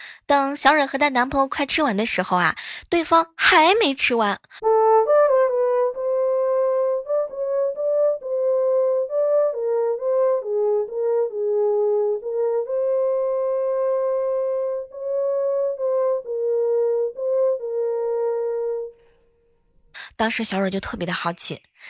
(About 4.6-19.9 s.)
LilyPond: \new Staff \with { instrumentName = "horn" } { \time 4/4 \tempo 4 = 134 a'4 d''8 c''8 b'4 c''4~ | c''4. d''8 cis''4 d''4 | c''2 d''4 ais'4 | c''4 gis'4 ais'4 gis'4~ |
gis'4 ais'4 c''2~ | c''2. cis''4~ | cis''4 c''4 ais'2 | c''4 ais'2. | }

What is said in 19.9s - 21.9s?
当时小蕊就特别的好奇，